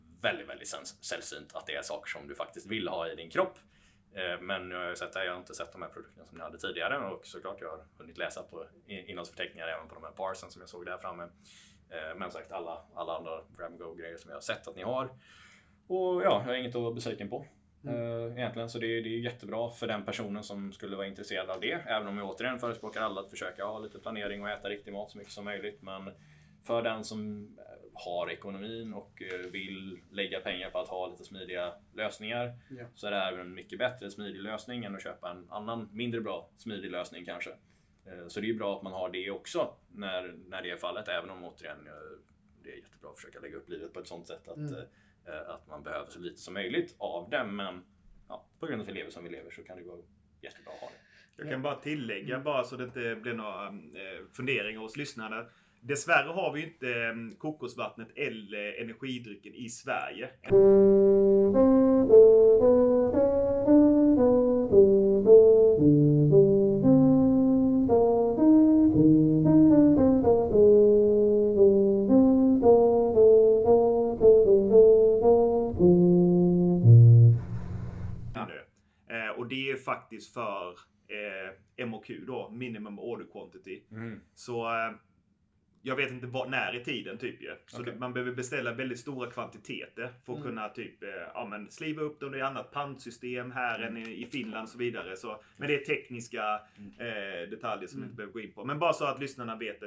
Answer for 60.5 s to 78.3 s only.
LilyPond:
\new Staff \with { instrumentName = "tuba" } { \time 4/4 \tempo 4 = 114 g2 c'4 a4 | b4 cis'4 d'4 b4 | g4 a4 d4 g4 | c'2 ais4 dis'4 |
dis4 dis'8 d'8 c'8 ais8 gis4~ | gis4 g4 c'4 ais4 | a4 ais4 a8 g8 a4 | ais4 f2 ais,4 | }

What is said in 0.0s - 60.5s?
väldigt, väldigt sällsynt att det är saker som du faktiskt vill ha i din kropp. Eh, men eh, nu har jag sett det, jag har inte sett de här produkterna som ni hade tidigare och såklart jag har hunnit läsa på innehållsförteckningar även på de här parsen som jag såg där framme. Men sagt alla, alla andra Ramgo-grejer som jag har sett att ni har. Och ja, jag har inget att vara besviken på. Mm. Egentligen, så det är, det är jättebra för den personen som skulle vara intresserad av det. Även om jag återigen förespråkar alla att försöka ha lite planering och äta riktig mat så mycket som möjligt. Men för den som har ekonomin och vill lägga pengar på att ha lite smidiga lösningar ja. så är det här en mycket bättre smidig lösning än att köpa en annan mindre bra smidig lösning kanske. Så det är bra att man har det också när, när det är fallet, även om återigen det är jättebra att försöka lägga upp livet på ett sånt sätt att mm Eh, att man behöver så lite som möjligt av det. Men ja, på grund av att vi lever som vi lever så kan det gå jättebra att ha det. Jag kan bara tillägga, mm. bara så det inte blir några eh, funderingar hos lyssnarna. Dessvärre har vi inte mm, kokosvattnet eller energidrycken i Sverige ja.